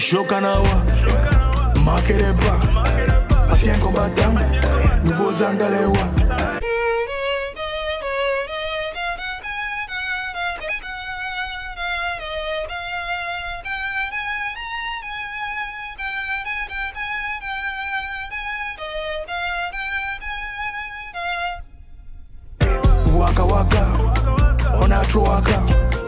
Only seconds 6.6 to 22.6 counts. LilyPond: \new Staff \with { instrumentName = "violin" } { \time 4/4 \tempo 4 = 128 ais'4 cis''4 dis''4 cis''4 | dis''4 f''8 fis''8 gis''4 fis''4 | f''8 dis''16 gis''16 fis''2 f''4 | dis''4 f''2 g''4 |
gis''4 ais''4 gis''2 | g''4 gis''8 g''8 gis''4 g''4~ | g''4 gis''4 dis''4 f''4 | g''4 gis''2 f''4 | }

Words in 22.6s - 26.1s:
Waka waka, on a trop waka.